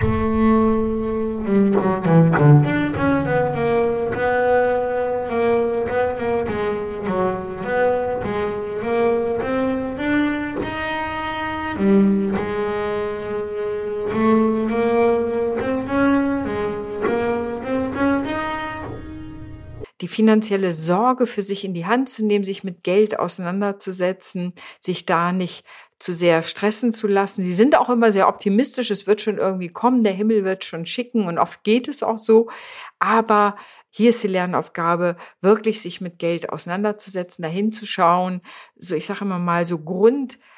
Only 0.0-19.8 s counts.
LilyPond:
\new Staff \with { instrumentName = "double bass" } { \time 4/4 \tempo 4 = 102 a2~ a8 g8 fis8 e8 | d8 d'8 cis'8 b8 ais4 b4~ | b4 ais4 b8 ais8 gis4 | fis4 b4 gis4 ais4 |
c'4 d'4 dis'2 | g4 gis2. | a4 ais4. c'8 cis'4 | gis4 ais4 c'8 cis'8 dis'4 | }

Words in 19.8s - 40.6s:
die finanzielle Sorge für sich in die Hand zu nehmen, sich mit Geld auseinanderzusetzen, sich da nicht zu sehr stressen zu lassen. Sie sind auch immer sehr optimistisch, es wird schon irgendwie kommen, der Himmel wird schon schicken und oft geht es auch so. Aber hier ist die Lernaufgabe, wirklich sich mit Geld auseinanderzusetzen, dahin zu schauen, so ich sage immer mal so Grund